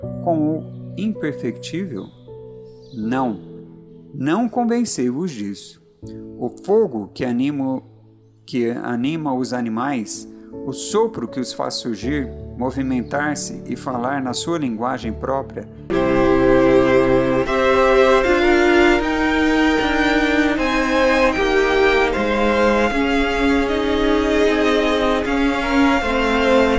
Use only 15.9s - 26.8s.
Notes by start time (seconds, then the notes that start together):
15.90 C3 E4 G4 C5
17.45 C4 G4 C5 E5
18.23 D4 F4 F5
18.41 A#4
19.00 D#4 G5
19.81 D4
20.56 C4 C5 G#5
21.31 A#3 G4 G5
22.12 G#3 C5 F5
22.90 C#4 G#4
23.68 D#4 D#5
24.46 C4
25.24 C#4 F5
25.62 A#4
26.01 A3 C4 C5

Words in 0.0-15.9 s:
com o imperfectível? Não, não convencei-vos disso. O fogo que anima, que anima os animais, o sopro que os faz surgir, movimentar-se e falar na sua linguagem própria,